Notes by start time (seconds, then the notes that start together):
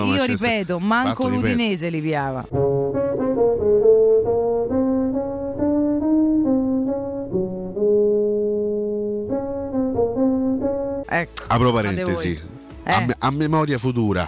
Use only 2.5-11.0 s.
2.52 C#3
2.93 C#4
3.18 C4
3.36 A#3
3.59 G#3
3.80 A3
4.24 A#3
4.69 C4
5.12 C#4
5.58 D4
6.00 D#4
6.44 C4
6.86 C#4
7.32 F#3
7.74 G#3
9.29 C#4
9.72 C4
9.94 A#3
10.15 C4
10.60 C#4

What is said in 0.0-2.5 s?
io, io ripeto, manco Fatto, li piava.